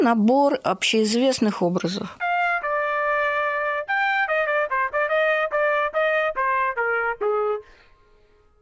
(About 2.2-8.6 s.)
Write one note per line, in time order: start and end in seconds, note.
2.20 2.61 F5
2.62 3.86 D5
3.87 4.28 G5
4.28 4.46 D#5
4.46 4.67 D5
4.70 4.90 C5
4.92 5.09 D5
5.09 5.50 D#5
5.51 5.92 D5
5.93 6.34 D#5
6.36 6.76 C5
6.76 7.17 A#4
7.21 7.62 G#4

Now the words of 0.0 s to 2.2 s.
набор общеизвестных образов.